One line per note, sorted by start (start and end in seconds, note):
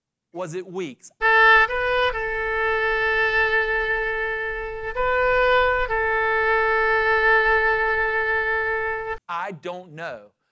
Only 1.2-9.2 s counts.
1.21 1.68 A4
1.68 2.13 B4
2.13 4.94 A4
4.95 5.89 B4
5.89 9.17 A4